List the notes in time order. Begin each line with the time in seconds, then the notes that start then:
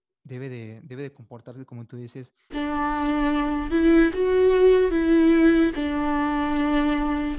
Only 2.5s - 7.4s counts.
2.53 D4
3.70 E4
4.13 F#4
4.91 E4
5.75 D4